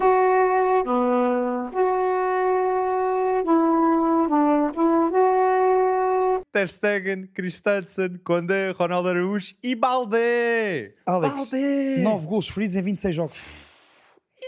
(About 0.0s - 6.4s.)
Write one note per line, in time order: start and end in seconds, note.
0.00 0.84 F#4
0.84 1.69 B3
1.72 3.43 F#4
3.43 4.28 E4
4.28 4.71 D4
4.73 5.10 E4
5.10 6.39 F#4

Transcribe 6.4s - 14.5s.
Ter Stegen, Christensen, Condé, Ronaldo Araújo e Baldé. Alex, Baldé. 9 gols sofridos em 26 jogos.